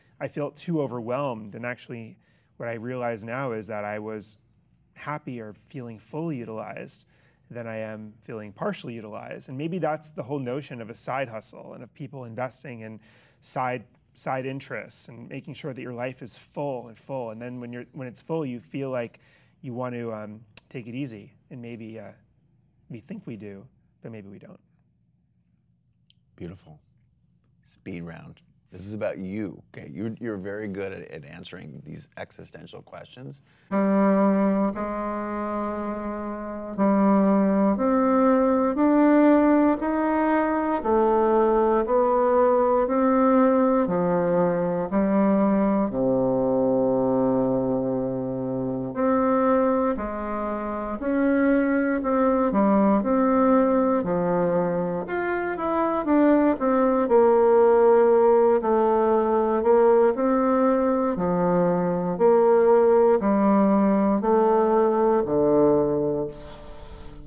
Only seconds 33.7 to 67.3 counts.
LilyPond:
\new Staff \with { instrumentName = "bassoon" } { \time 4/4 \tempo 4 = 59 g4 gis2 g4 | c'4 d'4 dis'4 a4 | b4 c'4 f4 g4 | c2. c'4 |
gis4 cis'4 c'8 g8 c'4 | f4 f'8 e'8 d'8 c'8 ais4~ | ais8 a4 ais8 c'4 f4 | ais4 g4 a4 d4 | }